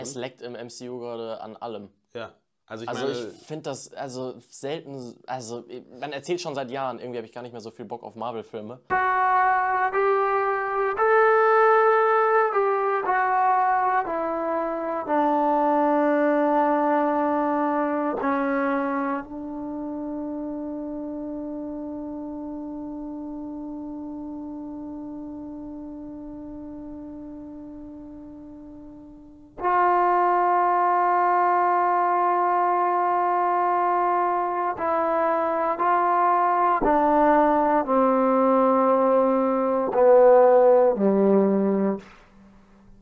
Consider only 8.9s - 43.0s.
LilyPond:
\new Staff \with { instrumentName = "trombone" } { \time 4/4 \tempo 4 = 58 fis'4 g'4 a'4. g'8 | fis'4 e'4 d'2~ | d'4 cis'4 d'2~ | d'1~ |
d'1 | f'1~ | f'4 e'4 f'4 d'4 | c'2 b4 g4 | }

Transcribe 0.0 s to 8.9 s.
Es leckt im MCU gerade an allem. ja, also ich Also ich finde das also selten, also man erzählt schon seit Jahren, irgendwie habe ich gar nicht mehr so viel Bock auf Marvel-Filme.